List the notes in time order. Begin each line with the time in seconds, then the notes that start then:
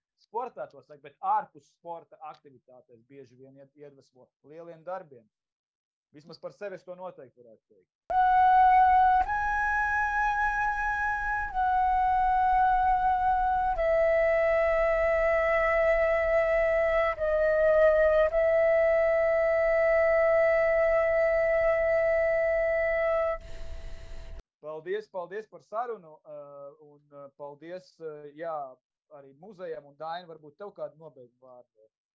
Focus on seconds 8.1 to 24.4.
8.10 F#5
9.25 G#5
11.50 F#5
13.76 E5
17.16 D#5
18.30 E5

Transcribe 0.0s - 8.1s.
sportā to saka, bet ārpus sporta aktivitātēs bieži vien iedvesmo lieliem darbiem. Vismaz par sevi to noteikti varētu teikt.